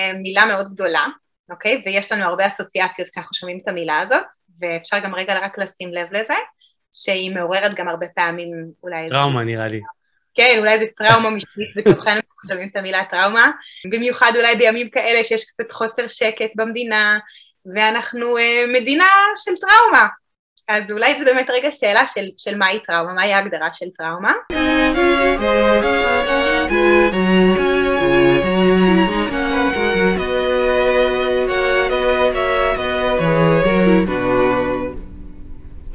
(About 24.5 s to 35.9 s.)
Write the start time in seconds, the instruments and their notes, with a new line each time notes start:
24.50 cello C4, viola D#4, violin D#5 G#5
24.93 cello C#4, viola F4, violin C#5 F5
25.18 viola F#4
25.36 cello G#3, viola G#4, violin C5 D#5
25.81 cello C#4, violin C#5 F5
26.03 cello B3
26.24 cello A#3, viola C#4, violin F#5
26.45 viola D#4
26.68 cello G#3, viola F4, violin B4 G#5
27.11 cello F#3, viola F#4, violin C#5 A#5
27.57 cello C#4, violin G#5
27.98 cello C#3, viola F4
28.42 cello F#3, viola F#4, violin A#5
28.87 viola E4
29.06 cello G#3, viola D#4
29.28 cello A#3, viola C#4, violin F#5
29.51 violin B4
29.72 cello G#3, viola F#4, violin A#4
29.94 cello F#3
30.17 cello B3, violin B4 D#5
31.46 cello A#3, violin C#5 F#5
31.89 cello B3, violin B4 D#5
32.32 cello A#3, violin C#5 E5
32.76 cello B3, violin B4 D#5
33.18 cello E3, viola G#4, violin C#5
33.64 cello F#3, viola F#4, violin A#4
33.85 viola E4
34.06 cello B2, viola D4, violin F#4 B4